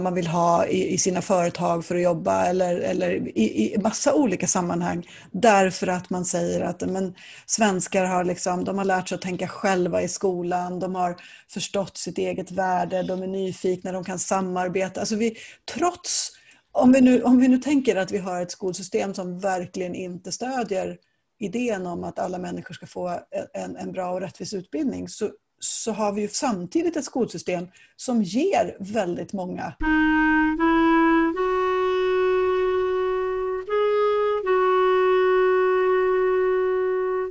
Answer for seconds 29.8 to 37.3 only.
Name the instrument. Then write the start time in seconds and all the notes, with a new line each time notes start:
clarinet
29.81 D#4
30.57 E4
31.32 F#4
33.66 G#4
34.43 F#4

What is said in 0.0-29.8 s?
man vill ha i, i, sina företag för att jobba eller, eller i, i massa olika sammanhang. Därför att man säger att men, svenskar har, liksom, de har lärt sig att tänka själva i skolan, de har förstått sitt eget värde, de är nyfikna, de kan samarbeta. Alltså vi, trots, om vi, nu, om vi nu tänker att vi har ett skolsystem som verkligen inte stödjer idén om att alla människor ska få en, en bra och rättvis utbildning så, så har vi ju samtidigt ett skolsystem som ger väldigt många